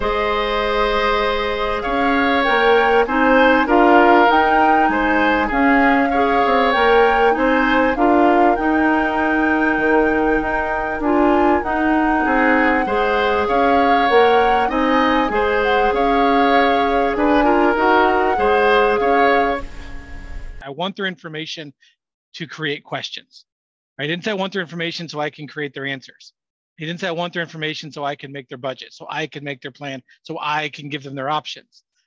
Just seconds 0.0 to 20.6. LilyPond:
<<
  \new Staff \with { instrumentName = "flute" } { \time 4/4 \tempo 4 = 98 dis''2. f''4 | g''4 gis''4 f''4 g''4 | gis''4 f''2 g''4 | gis''4 f''4 g''2~ |
g''2 gis''4 fis''4~ | fis''2 f''4 fis''4 | gis''4. fis''8 f''2 | gis''4 fis''2 f''4 | }
  \new Staff \with { instrumentName = "oboe" } { \time 4/4 c''2. cis''4~ | cis''4 c''4 ais'2 | c''4 gis'4 cis''2 | c''4 ais'2.~ |
ais'1 | gis'4 c''4 cis''2 | dis''4 c''4 cis''2 | b'8 ais'4. c''4 cis''4 | }
  \new Staff \with { instrumentName = "clarinet" } { \time 4/4 gis'1 | ais'4 dis'4 f'4 dis'4~ | dis'4 cis'4 gis'4 ais'4 | dis'4 f'4 dis'2~ |
dis'2 f'4 dis'4~ | dis'4 gis'2 ais'4 | dis'4 gis'2.~ | gis'8 f'8 fis'4 gis'2 | }
  \new Staff \with { instrumentName = "bassoon" } { \time 4/4 gis2. cis'4 | ais4 c'4 d'4 dis'4 | gis4 cis'4. c'8 ais4 | c'4 d'4 dis'2 |
dis4 dis'4 d'4 dis'4 | c'4 gis4 cis'4 ais4 | c'4 gis4 cis'2 | d'4 dis'4 gis4 cis'4 | }
>>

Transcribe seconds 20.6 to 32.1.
I want their information to create questions. I didn't say I want their information so I can create their answers. He didn't say I want their information so I can make their budget, so I can make their plan, so I can give them their options.